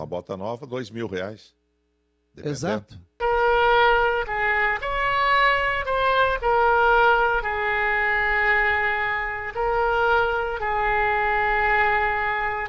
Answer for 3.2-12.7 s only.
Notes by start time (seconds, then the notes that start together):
3.20 A#4
4.27 G#4
4.81 C#5
5.85 C5
6.41 A#4
7.42 G#4
9.54 A#4
10.60 G#4